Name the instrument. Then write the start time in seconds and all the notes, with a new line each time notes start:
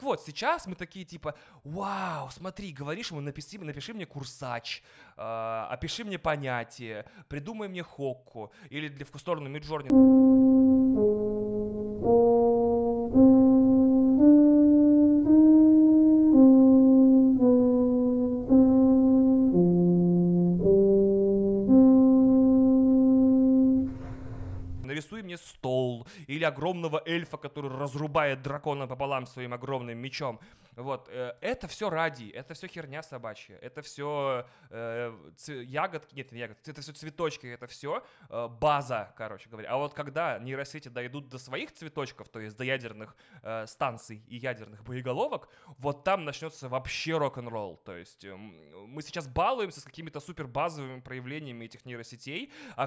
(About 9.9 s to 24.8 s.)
tuba
9.90 C4
10.94 G#3
12.04 A#3
13.13 C4
14.17 D4
15.25 D#4
16.32 C4
17.39 B3
18.49 C4
19.52 F3
20.63 G3
21.67 C4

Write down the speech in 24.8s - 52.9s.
нарисуй мне стол, или огромного эльфа, который разрубает дракона пополам своим огромным мечом. Вот, э, это все ради, это все херня собачья, это все э, ц- ягодки, нет, не ягодки, это все цветочки, это все э, база, короче говоря. А вот когда нейросети дойдут до своих цветочков, то есть до ядерных э, станций и ядерных боеголовок, вот там начнется вообще рок-н-ролл. То есть э, мы сейчас балуемся с какими-то супер базовыми проявлениями этих нейросетей, а